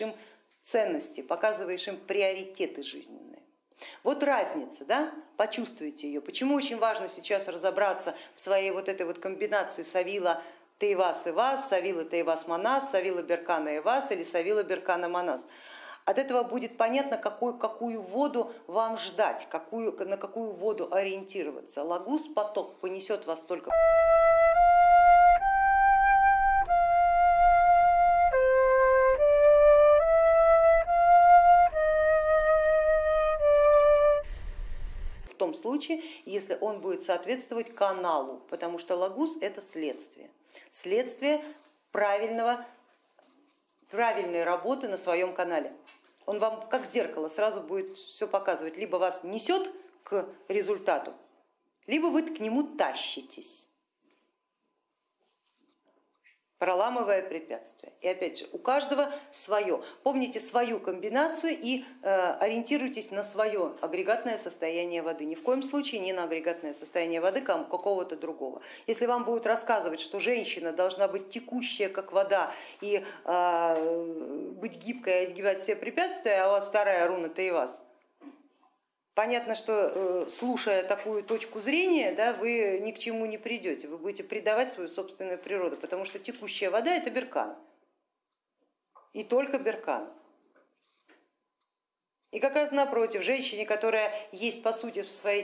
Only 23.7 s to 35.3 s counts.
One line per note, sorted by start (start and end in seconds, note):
23.70 24.53 E5
24.53 25.38 F5
25.39 26.65 G5
26.67 28.32 F5
28.32 29.16 C5
29.17 29.99 D5
29.99 30.83 E5
30.85 31.69 F5
31.71 33.38 D#5
33.38 34.22 D5